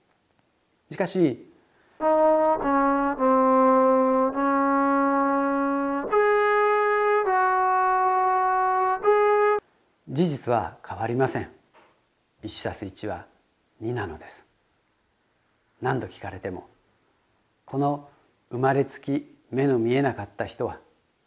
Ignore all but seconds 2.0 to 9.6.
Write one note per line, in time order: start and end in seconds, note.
2.00 2.58 D#4
2.62 3.17 C#4
3.17 4.32 C4
4.32 6.07 C#4
6.11 7.25 G#4
7.25 9.00 F#4
9.03 9.59 G#4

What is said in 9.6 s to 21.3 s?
事実は変わりません。1たす1は 2なのです。何度聞かれてもこの生まれつき目の見えなかった人は